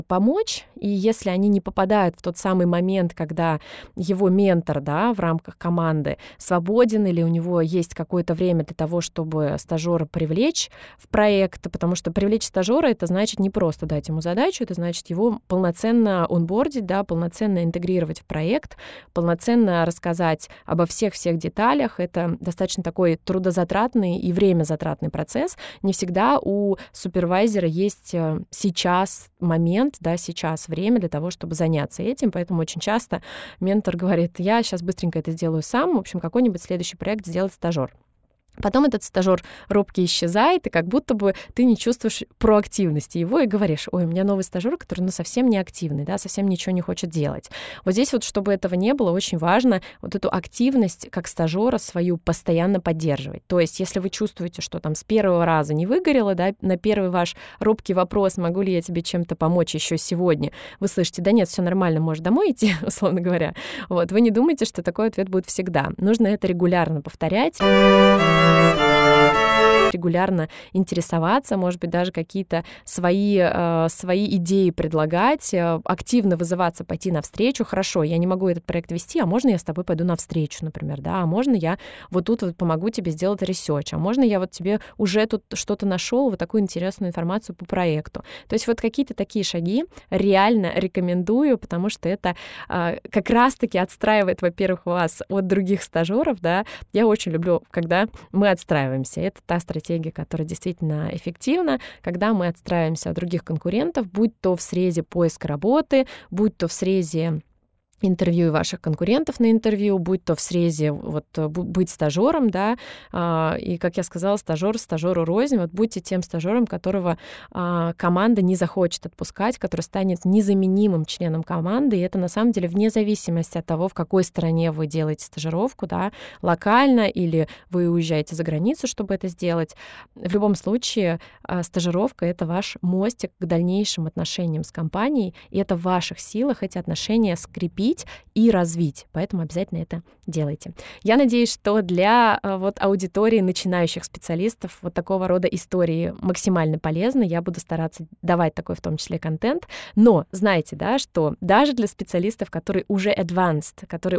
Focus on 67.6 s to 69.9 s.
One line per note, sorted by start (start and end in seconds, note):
67.60 68.18 G3
67.60 68.77 G4
67.60 68.18 B4
67.60 68.17 D5
68.17 68.76 E3
68.17 68.73 C#5
68.17 68.76 E5
68.73 69.33 D3
68.73 69.77 A4
68.73 69.31 D5
68.73 69.33 F5
69.33 69.91 A3
69.33 69.91 C#5
69.33 69.91 E5
69.77 69.91 G4